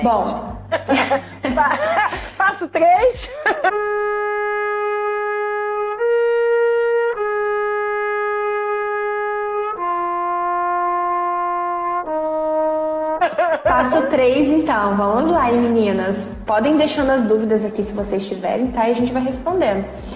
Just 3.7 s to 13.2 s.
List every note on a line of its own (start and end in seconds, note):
3.70 5.98 G#4
5.98 7.13 A#4
7.15 9.75 G#4
9.76 12.05 F4
12.05 13.20 D#4